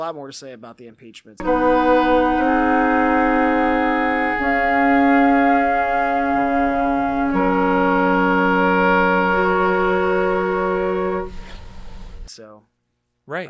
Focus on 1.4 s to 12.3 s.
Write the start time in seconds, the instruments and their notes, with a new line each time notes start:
1.40 bassoon B3, clarinet D#4, oboe B4, flute F#5
2.37 bassoon C4
2.46 oboe G#4
4.39 bassoon C#4, clarinet C#4, flute F5
6.34 bassoon C#3
7.29 bassoon F#3, oboe A#4, flute C#5
9.31 clarinet F#4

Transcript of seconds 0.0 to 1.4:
lot more to say about the impeachment.